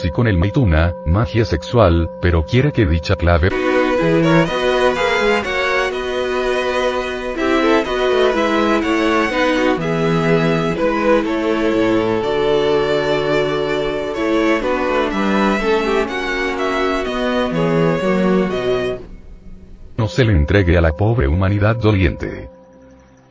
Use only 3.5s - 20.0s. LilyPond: <<
  \new Staff \with { instrumentName = "violin" } { \time 4/4 \tempo 4 = 124 b'4. cis''8 dis''4 f''4 | fis''4 dis''2. | e''4 dis''4 e''4 fis''4~ | fis''4 e''2 b'4 |
cis''2 d''2~ | d''2 cis''4 b'4 | e''2 fis''4 e''4 | dis''4 cis''2 dis''4 | }
  \new Staff \with { instrumentName = "violin" } { \time 4/4 fis'4 gis'8 ais'8 b'2 | cis''4 b'2. | g'8 a'8 b'2 cis''4 | b'8 fis'8 gis'2 b'4 |
a'1~ | a'2. fis'4 | b'4 a'8 g'8 fis'2~ | fis'4 gis'4 fis'2 | }
  \new Staff \with { instrumentName = "viola" } { \time 4/4 dis'4 e'4 fis'4 gis'4 | fis'1 | e'4 fis'4 e'2 | dis'4 b2 e'4~ |
e'2 fis'2~ | fis'2 e'4 d'4~ | d'4 cis'2. | b2 ais4 fis4 | }
  \new Staff \with { instrumentName = "cello" } { \time 4/4 b4 e4 b4 ais8 gis8 | ais4 b2. | c'4 b8 a8 gis4 a4 | b4 e2 gis4 |
a4 a,4 d2~ | d2 a4 b8 a8 | g4 a4 ais2 | b4 e4 fis4 b,4 | }
>>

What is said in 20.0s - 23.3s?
no se le entregue a la pobre humanidad doliente.